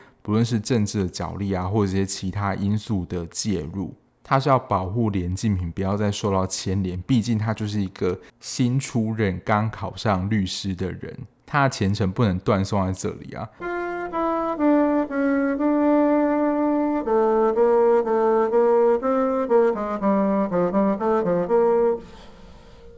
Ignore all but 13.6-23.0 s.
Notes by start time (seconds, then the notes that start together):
13.60 F4
14.11 E4
14.57 D4
15.09 C#4
15.57 D4
17.04 A3
17.54 A#3
18.04 A3
18.50 A#3
19.01 C4
19.48 A#3
19.74 G#3
20.00 G3
20.50 F3
20.71 G3
20.99 A3
21.23 F3
21.47 A#3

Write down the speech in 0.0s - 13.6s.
不论是政治的角力啊，或者一些其他因素的介入，他是要保护连晋平不要再受到牵连。毕竟他就是一个新出任、刚考上律师的人，他的前程不能断送在这里啊。